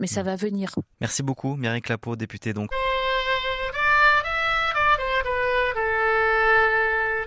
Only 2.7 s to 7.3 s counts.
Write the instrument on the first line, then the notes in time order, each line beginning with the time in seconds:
oboe
2.71 C5
3.72 D5
4.23 E5
4.74 D5
4.98 C5
5.24 B4
5.74 A4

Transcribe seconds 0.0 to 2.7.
Mais ça mm. va venir. Merci beaucoup, Mireille Clapeau, députée donc